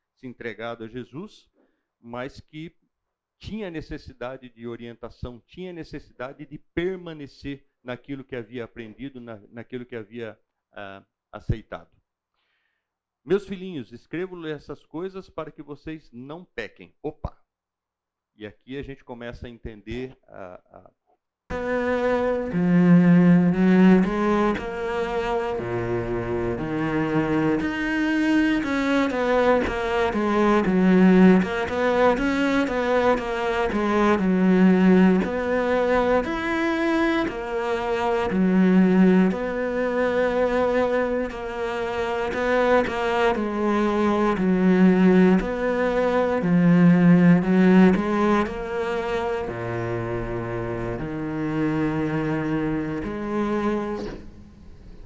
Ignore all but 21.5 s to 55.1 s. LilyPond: \new Staff \with { instrumentName = "cello" } { \time 4/4 \tempo 4 = 59 b4 f4 fis8 gis8 ais4 | ais,4 dis4 dis'4 cis'8 b8 | ais8 gis8 fis8. ais16 b8 cis'8 b8 ais8 | gis8 fis4 b4 e'4 ais8~ |
ais8 fis4 b2 ais8~ | ais8 b8 ais8 gis4 fis4 b8~ | b8 f4 fis8 gis8 ais4 ais,8~ | ais,4 dis2 gis4 | }